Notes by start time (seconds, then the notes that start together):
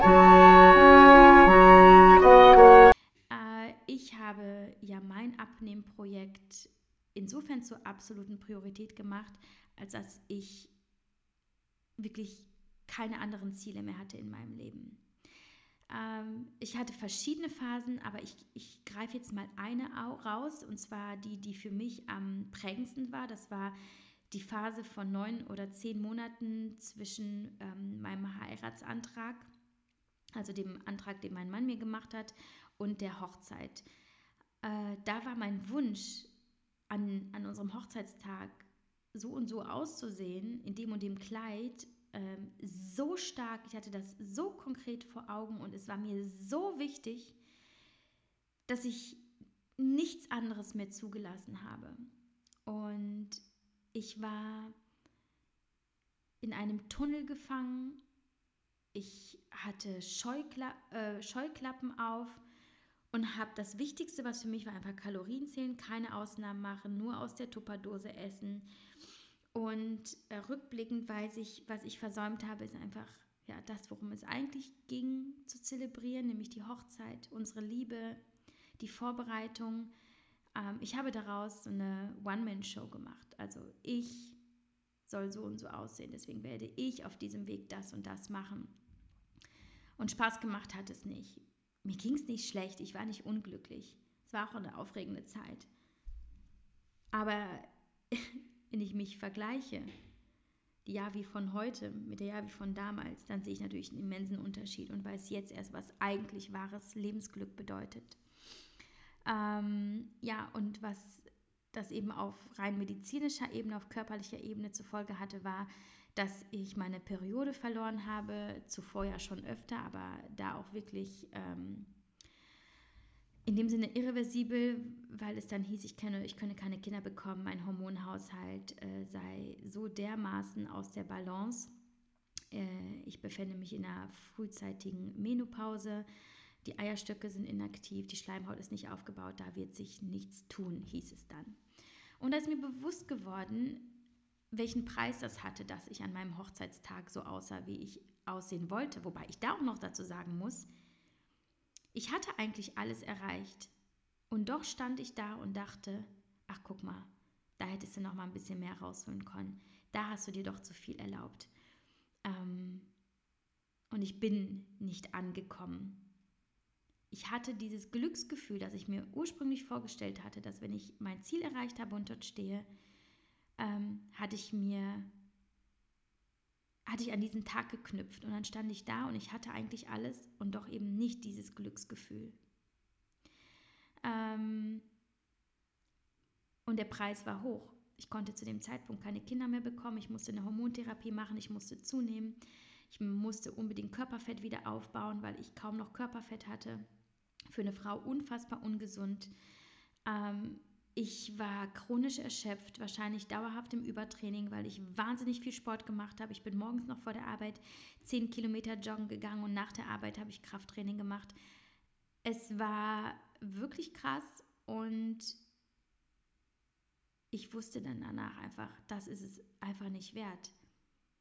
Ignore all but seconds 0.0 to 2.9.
0.00 F#3 F#4 C#5 A5
0.74 C#4 G#5
1.12 F4
1.45 F#3 F#4 A#5
2.20 B3 D#5 F#5
2.54 A#3 C#5